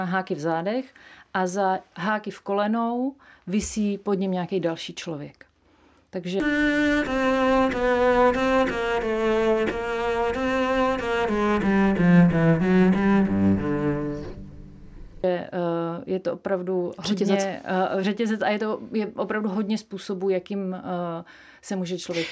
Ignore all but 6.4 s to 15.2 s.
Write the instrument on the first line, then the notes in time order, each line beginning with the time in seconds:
cello
6.40 D4
7.06 C4
7.72 B3
8.34 C4
8.69 A#3
9.01 A3
9.70 A#3
10.34 C4
10.99 A#3
11.28 G#3
11.63 G3
11.98 F3
12.31 E3
12.60 F#3
12.94 G3
13.28 G2
13.57 D3